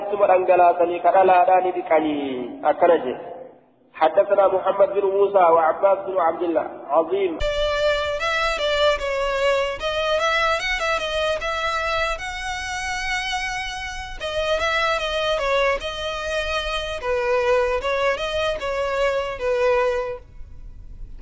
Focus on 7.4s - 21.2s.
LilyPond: \new Staff \with { instrumentName = "violin" } { \time 4/4 \tempo 4 = 150 d''2 e''4 d''4 | cis''2 dis''4 e''4 | fis''8 e''8 dis''4 e''2 | fis''1~ |
fis''4 dis''4 e''4 dis''4 | cis''4 dis''2. | b'2 cis''4 dis''4 | cis''2 b'2 | }